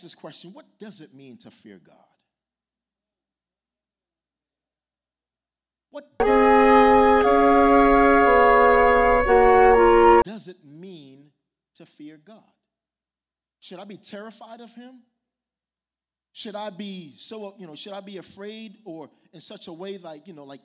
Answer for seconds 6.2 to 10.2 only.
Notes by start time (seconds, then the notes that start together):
6.20 C4 G#4 D#5 G#5
7.23 C#4 C#5 F5
8.24 B3
9.25 A#3 F#4 F#5
9.73 F4 A#5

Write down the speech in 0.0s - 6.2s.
this question What does it mean to fear God? What